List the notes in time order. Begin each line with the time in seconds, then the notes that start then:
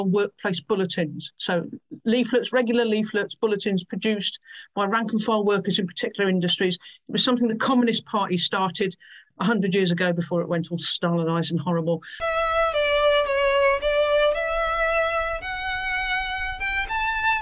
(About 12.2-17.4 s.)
12.20 E5
12.73 D5
13.26 C#5
13.81 D5
14.34 E5
15.41 F#5
16.59 G5
16.88 A5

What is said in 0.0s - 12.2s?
workplace bulletins. So leaflets, regular leaflets, bulletins produced by rank and file workers in particular industries. It was something the Communist Party started 100 years ago before it went all Stalinized and horrible.